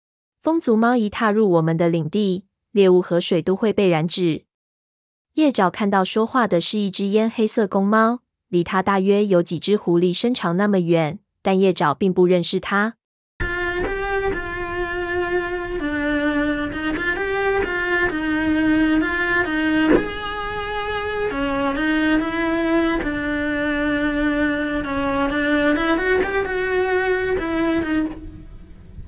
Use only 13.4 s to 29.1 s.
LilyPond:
\new Staff \with { instrumentName = "cello" } { \time 4/4 \tempo 4 = 131 f'4 g'4 f'2~ | f'4~ f'16 d'2 dis'8 f'16~ | f'16 g'4 f'4 dis'4.~ dis'16~ | dis'16 f'4 dis'4 gis'4.~ gis'16~ |
gis'4~ gis'16 cis'4 dis'4 e'8.~ | e'4 d'2.~ | d'4 cis'4 d'4 e'8 fis'8 | g'8 fis'2 e'4 dis'8 | }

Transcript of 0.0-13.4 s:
风族猫一踏入我们的领地，猎物和水都会被染指。”叶爪看到说话的是一只烟黑色公猫，离它大约有几只狐狸身长那么远，但叶爪并不认识它。